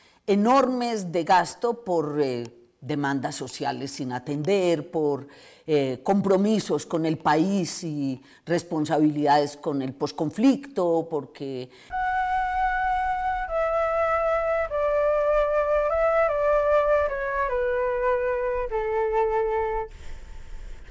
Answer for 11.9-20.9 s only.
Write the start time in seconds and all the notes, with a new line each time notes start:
11.90 F#5
13.48 E5
14.69 D5
15.89 E5
16.28 D5
17.08 C#5
17.48 B4
18.70 A4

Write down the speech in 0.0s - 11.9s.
enormes de gasto por eh, demandas sociales sin atender, por eh, compromisos con el país y responsabilidades con el posconflicto, porque